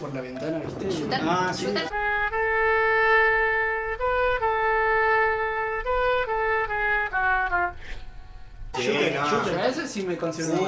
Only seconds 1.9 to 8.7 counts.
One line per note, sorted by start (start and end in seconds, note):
1.90 2.31 G#4
2.31 3.98 A4
3.99 4.40 B4
4.40 5.85 A4
5.85 6.26 B4
6.26 6.68 A4
6.68 7.09 G#4
7.11 7.49 F#4
7.49 7.70 F4